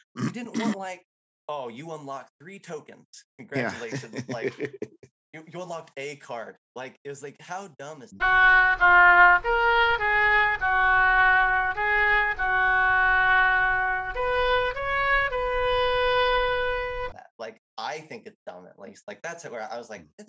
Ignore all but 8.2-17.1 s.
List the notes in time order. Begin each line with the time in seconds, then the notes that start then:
8.20 F#4
8.79 F4
9.44 A#4
9.98 G#4
10.60 F#4
11.75 G#4
12.37 F#4
14.14 B4
14.75 C#5
15.30 B4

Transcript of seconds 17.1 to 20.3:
that? Like I think it's dumb at least. Like that's where I was like, mm.